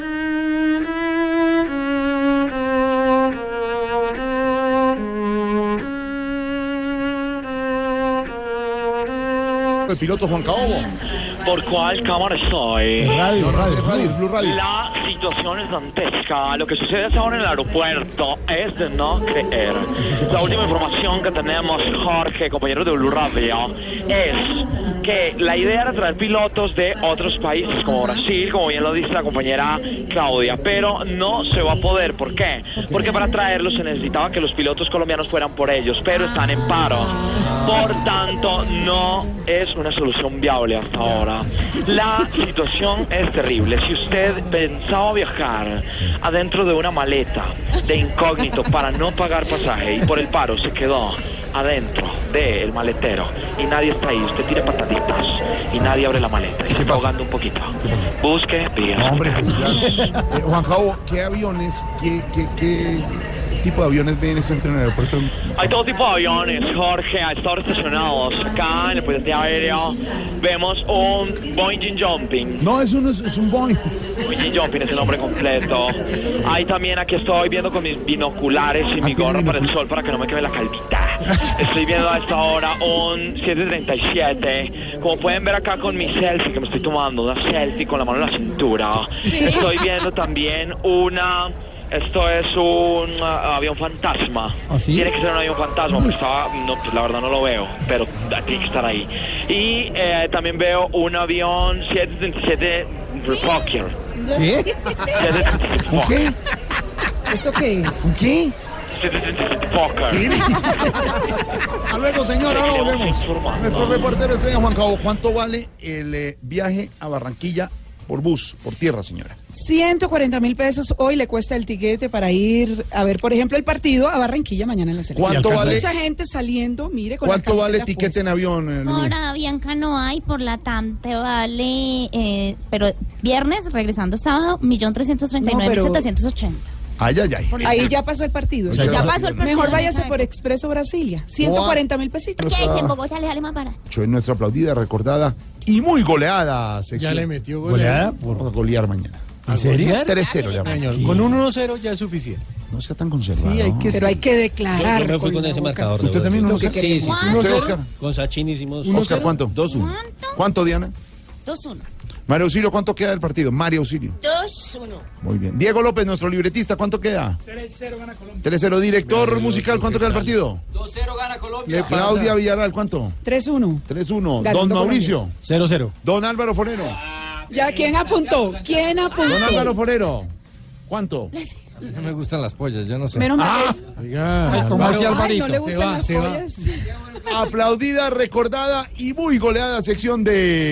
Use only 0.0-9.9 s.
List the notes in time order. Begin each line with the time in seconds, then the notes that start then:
0.00 D#4
0.84 E4
1.67 C#4
2.50 C4
3.33 A#3
4.17 C4
4.97 G#3
5.80 C#4
7.43 C4
8.26 A#3
9.06 C4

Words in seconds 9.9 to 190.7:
de pilotos. Juan Caobo. ¿Por cuál cámara estoy? Radio, radio, radio, Blue Radio. La situación es dantesca. Lo que sucede hasta ahora en el aeropuerto es de no creer. La última información que tenemos, Jorge, compañero de Blue Radio, es que la idea era traer pilotos de otros países como Brasil, como bien lo dice la compañera Claudia, pero no se va a poder. ¿Por qué? Porque para traerlos se necesitaba que los pilotos colombianos fueran por ellos, pero están en paro. Por tanto, no es una solución viable hasta ahora. La situación es terrible. Si usted pensaba viajar adentro de una maleta de incógnito para no pagar pasaje y por el paro se quedó adentro del maletero y nadie está ahí, usted tire pataditas y nadie abre la maleta y se está ahogando un poquito. Busque vías. No, hombre, pues. Eh, Juan Caobo, ¿qué aviones, qué, qué, qué tipo de aviones ven este en el aeropuerto? Hay todo tipo de aviones, Jorge, a estar estacionados. Acá en el puente aéreo vemos un Boeing Jumping. No, es un, es un Boeing. Boeing Jumping es el nombre completo. Hay también, aquí estoy viendo con mis binoculares y mi gorra para el sol para que no me quede la calvita. Estoy viendo a esta hora un 737. Como pueden ver acá con mi selfie que me estoy tomando, una selfie con la mano en la cintura. Sí. Estoy viendo también una... Esto es un ah, avión fantasma. ¿Ah, sí? Tiene que ser un avión fantasma, porque estaba, no, pues la verdad no lo veo, pero tiene que estar ahí. Y eh, también veo un avión 737 Fokker. ¿Qué? 737 ¿Un qué? ¿Eso qué es? ¿Un qué? 737 Fokker. Hasta luego, señor, ahora volvemos. Nuestro reportero estrella Juan Cabo, ¿cuánto vale el eh, viaje a Barranquilla por bus, por tierra, señora? 140 mil pesos hoy le cuesta el tiquete para ir a ver, por ejemplo, el partido a Barranquilla mañana en la selección. ¿Cuánto vale- Mucha gente saliendo, mire, con la ¿Cuánto vale tiquete en avión? eh? Ahora Bianca no hay, por la TAM te vale, eh, pero viernes, regresando sábado, millón trescientos treinta y No, nueve mil pero- setecientos ochenta. Ay, ay, ay. Ahí ya pasó el partido. O sea, ya pasó el Mejor partido. váyase por Expreso Brasilia. 140 mil pesitos. Porque si en Bogotá le sale más barato. Yo en nuestra aplaudida, recordada y muy goleada sección. Ya le metió goleada. Vamos a golear mañana. ¿En serio? 3-0 le Señor, vamos. Con un 1-0 ya es suficiente. No sea tan conservador. Sí, hay que Pero hay que declarar. Yo, yo me fui con ese marcador. ¿Usted también uno Sí, sí, sí. ¿Cuánto? ¿Usted, Oscar? Con Sachin hicimos... Oscar, ¿cuánto? 2-1. ¿Cuánto, Diana? 2-1. Mario Auxilio, ¿cuánto queda del partido? Mario Auxilio. 2-1. Muy bien. Diego López, nuestro libretista, ¿cuánto queda? 3-0 gana Colombia. 3-0. Director Mario, musical, ¿cuánto ¿qué queda el partido? 2-0 gana Colombia. Claudia Villarreal, ¿cuánto? 3-1. 3-1. Ganando Don Mauricio. 0-0. Don Álvaro Forero. Ya, ¿quién apuntó? ¿Quién apuntó? Don Álvaro Forero. ¿Cuánto? No me gustan las pollas, yo no sé. Menos mal. Ah, Oiga, Ay, ¿cómo así, Ay, Alvarito? no le Se gustan va, las se va. pollas. aplaudida, recordada y muy goleada sección de...